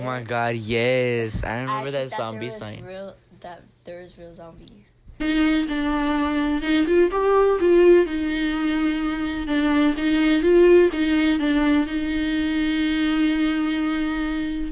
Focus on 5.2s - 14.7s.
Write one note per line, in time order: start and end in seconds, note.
5.20 5.67 D#4
5.68 6.62 D4
6.62 6.85 D#4
6.87 7.10 F4
7.11 7.58 G4
7.60 8.06 F4
8.06 9.47 D#4
9.47 9.94 D4
9.97 10.42 D#4
10.42 10.89 F4
10.92 11.39 D#4
11.39 11.86 D4
11.87 14.71 D#4